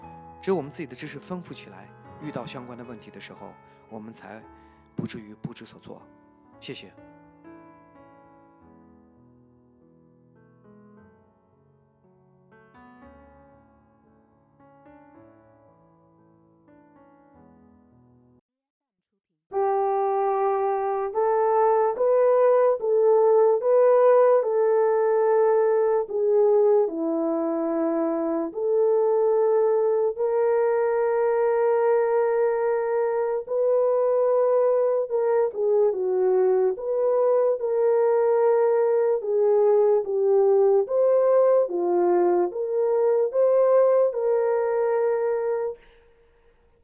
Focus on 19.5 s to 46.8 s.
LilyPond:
\new Staff \with { instrumentName = "horn" } { \time 4/4 \tempo 4 = 73 g'2 a'4 b'4 | a'4 b'4 a'2 | gis'4 e'2 a'4~ | a'4 ais'2.~ |
ais'4 b'2 ais'8 gis'8 | fis'4 b'4 ais'2 | gis'4 g'4 c''4 f'4 | ais'4 c''4 ais'2 | }